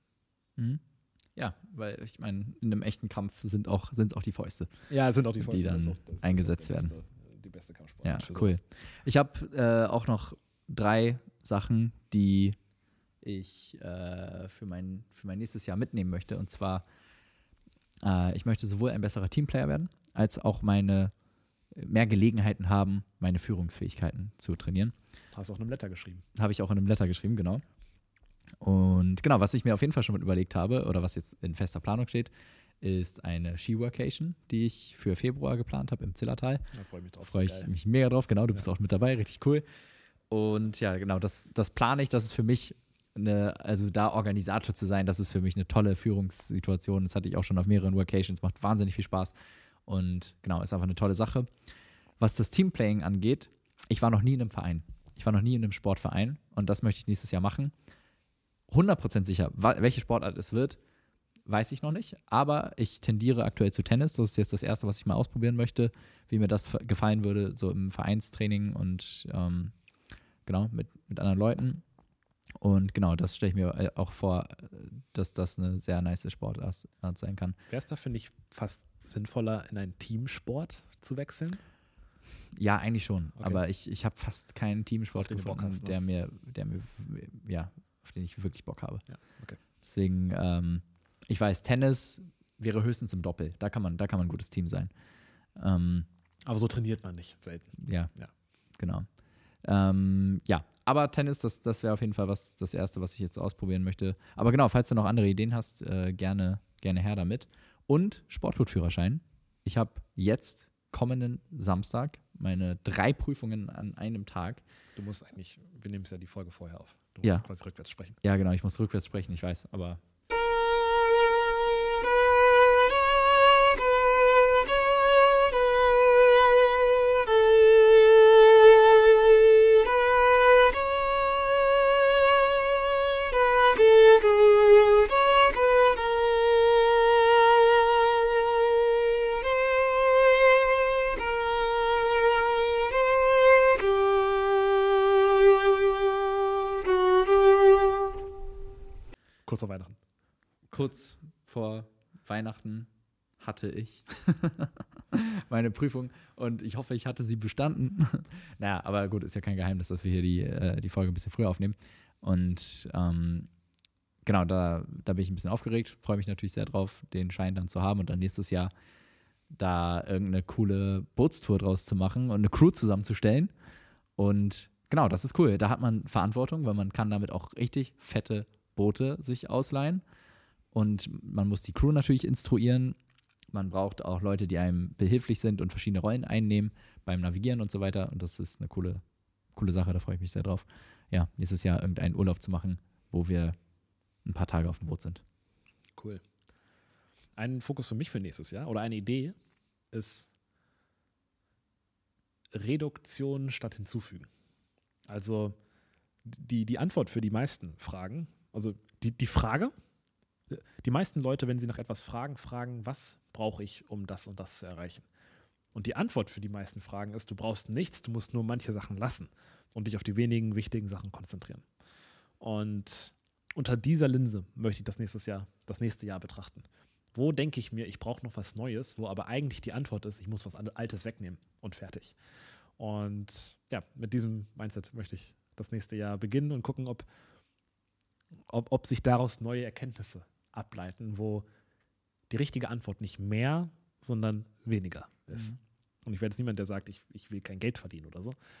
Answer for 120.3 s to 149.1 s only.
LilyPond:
\new Staff \with { instrumentName = "violin" } { \time 4/4 \tempo 4 = 69 ais'2 b'4 cis''4 | b'4 cis''4 b'2 | a'2. b'4 | cis''2. b'8 a'8 |
gis'4 cis''8 b'8 ais'2~ | ais'2 c''2 | ais'2 c''4 g'4~ | g'2~ g'8 fis'8 g'4 | }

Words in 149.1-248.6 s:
Kurz vor Weihnachten. kurz vor Weihnachten hatte ich meine Prüfung und ich hoffe, ich hatte sie bestanden. naja, aber gut, ist ja kein Geheimnis, dass wir hier die, äh, die Folge ein bisschen früher aufnehmen. Und ähm, genau, da, da bin ich ein bisschen aufgeregt, freue mich natürlich sehr drauf, den Schein dann zu haben und dann nächstes Jahr da irgendeine coole Bootstour draus zu machen und eine Crew zusammenzustellen. Und genau, das ist cool. Da hat man Verantwortung, weil man kann damit auch richtig fette Boote sich ausleihen. Und man muss die Crew natürlich instruieren. Man braucht auch Leute, die einem behilflich sind und verschiedene Rollen einnehmen beim Navigieren und so weiter. Und das ist eine coole, coole Sache, da freue ich mich sehr drauf. Ja, nächstes Jahr irgendeinen Urlaub zu machen, wo wir ein paar Tage auf dem Boot sind. Cool. Ein Fokus für mich für nächstes Jahr oder eine Idee ist Reduktion statt hinzufügen. Also die, die Antwort für die meisten Fragen, also die, die Frage, die meisten Leute, wenn sie nach etwas fragen, fragen, was brauche ich, um das und das zu erreichen? Und die Antwort für die meisten Fragen ist, du brauchst nichts, du musst nur manche Sachen lassen und dich auf die wenigen wichtigen Sachen konzentrieren. Und unter dieser Linse möchte ich das nächstes Jahr, das nächste Jahr betrachten. Wo denke ich mir, ich brauche noch was Neues, wo aber eigentlich die Antwort ist, ich muss was Altes wegnehmen und fertig. Und ja, mit diesem Mindset möchte ich das nächste Jahr beginnen und gucken, ob, ob, ob sich daraus neue Erkenntnisse ableiten, wo die richtige Antwort nicht mehr, sondern weniger ist. Und ich werde jetzt niemand, der sagt, ich, ich will kein Geld verdienen oder so,